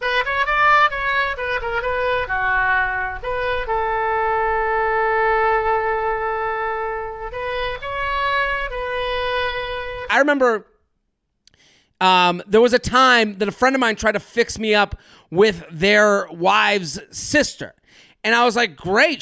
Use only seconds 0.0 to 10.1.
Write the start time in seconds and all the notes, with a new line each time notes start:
0.01 B4
0.25 C#5
0.46 D5
0.90 C#5
1.37 B4
1.61 A#4
1.82 B4
2.27 F#4
3.22 B4
3.67 A4
7.32 B4
7.81 C#5
8.70 B4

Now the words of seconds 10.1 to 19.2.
I remember um, there was a time that a friend of mine tried to fix me up with their wife's sister. And I was like, great.